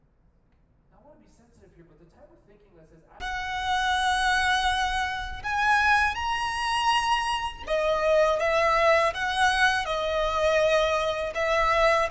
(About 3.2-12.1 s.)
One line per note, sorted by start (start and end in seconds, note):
3.20 5.42 F#5
5.43 6.15 G#5
6.15 7.63 A#5
7.67 8.39 D#5
8.39 9.13 E5
9.14 9.85 F#5
9.85 11.33 D#5
11.34 12.09 E5